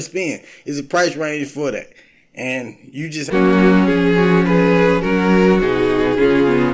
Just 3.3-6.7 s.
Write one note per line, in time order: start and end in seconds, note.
3.30 3.87 F#3
3.30 3.85 A#3
3.30 4.17 C#4
3.30 3.85 F#4
3.85 5.03 F3
3.85 5.61 C#4
3.85 4.43 G#4
4.17 4.45 F#4
4.45 5.01 G#4
4.45 5.01 B4
5.01 5.60 F#3
5.01 6.17 F#4
5.01 5.59 A#4
5.60 6.17 B2
5.60 6.18 D#4
5.60 6.73 G#4
6.17 6.73 C#3
6.17 6.47 C#4
6.17 6.73 F4
6.47 6.73 B3